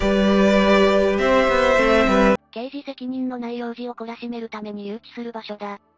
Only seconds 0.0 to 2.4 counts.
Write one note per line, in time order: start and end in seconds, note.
0.00 1.18 G3
0.00 1.76 G4
0.00 1.20 B4
0.00 1.16 D5
1.18 1.48 C4
1.18 2.09 C5
1.18 2.36 E5
1.48 1.76 B3
1.76 2.06 A3
1.76 2.35 C4
2.06 2.36 G3
2.06 2.36 B4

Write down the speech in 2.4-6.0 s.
刑事責任のない用事を懲らしめるために誘致する場所だ。